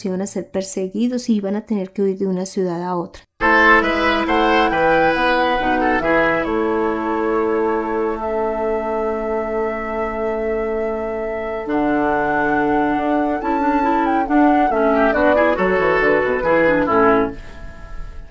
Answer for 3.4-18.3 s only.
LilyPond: <<
  \new Staff \with { instrumentName = "flute" } { \time 4/4 \tempo 4 = 138 c''4 e''4 fis''4 g''4 | fis''2 e''4 cis''4~ | cis''2. e''4~ | e''1~ |
e''2. fis''4~ | fis''2. a''4~ | a''8 g''8 fis''4 e''4 d''4 | cis''4 b'2 a'4 | }
  \new Staff \with { instrumentName = "oboe" } { \time 4/4 a'4 b'4 c''4 b'4~ | b'4. a'8 gis'4 a'4~ | a'1~ | a'1~ |
a'1~ | a'1~ | a'2~ a'8 g'8 fis'8 gis'8 | a'2 gis'4 e'4 | }
  \new Staff \with { instrumentName = "clarinet" } { \time 4/4 e'1~ | e'4 dis'4 e'2~ | e'2. cis'4~ | cis'1~ |
cis'2. d'4~ | d'2. e'8 d'8 | e'4 d'4 cis'4 d'8 e'8 | fis'2 e'8 d'8 cis'4 | }
  \new Staff \with { instrumentName = "bassoon" } { \time 4/4 a4 gis4 a4 e4 | b4 b,4 e4 a4~ | a1~ | a1~ |
a2. d4~ | d2 d'4 cis'4~ | cis'4 d'4 a4 b4 | fis8 e8 d8 b,8 e4 a,4 | }
>>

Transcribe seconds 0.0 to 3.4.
iban a ser perseguidos y iban a tener que huir de una ciudad a otra.